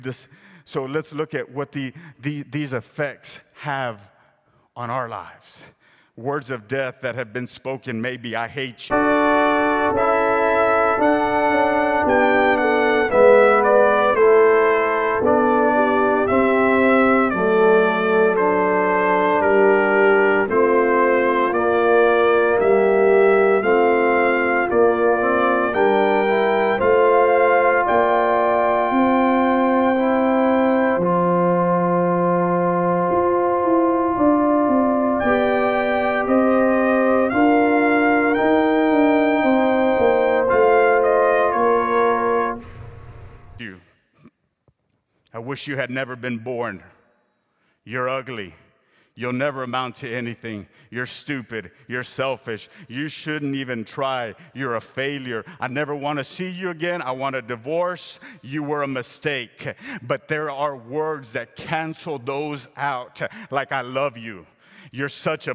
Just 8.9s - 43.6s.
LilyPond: <<
  \new Staff \with { instrumentName = "trumpet" } { \time 4/4 \tempo 4 = 57 d''4 e''4 fis''4 g''8 fis''8 | e''8 d''8 c''4 d''4 e''4 | d''4 c''4 ais'4 c''4 | d''4 e''4 f''4 d''4 |
g''4 f''4 g''2~ | g''4 a''2.~ | a''4 g''4 dis''4 f''4 | g''2 f''8 dis''8 cis''4 | }
  \new Staff \with { instrumentName = "horn" } { \time 4/4 a'2. g'8 a'8 | b'4 a'4. g'4. | a'2 g'4 f'4~ | f'4 g'4 f'2 |
ais'4 c''4 d''4 c''4~ | c''1 | d''2 c''4 ais'4~ | ais'4 c''2 ais'4 | }
  \new Staff \with { instrumentName = "trombone" } { \time 4/4 fis'4 e'4 d'2 | b4 e'4 d'4 c'4 | a4 d'2 c'4 | ais2 c'4 ais8 c'8 |
d'8 e'8 f'2. | e'4 f'2.~ | f'4 g'2 f'4 | dis'2 f'2 | }
  \new Staff \with { instrumentName = "tuba" } { \time 4/4 d'4 cis'4 d'8 cis'8 b4 | gis4 a4 b4 c'4 | fis2 g4 a4 | ais4 g4 a4 ais4 |
g4 a4 ais4 c'4~ | c'4 f2 f'8 e'8 | d'8 c'8 b4 c'4 d'4 | dis'8 d'8 c'8 ais8 a4 ais4 | }
>>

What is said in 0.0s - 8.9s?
this so let's look at what the, the, these effects have on our lives. Words of death that have been spoken, maybe, I hate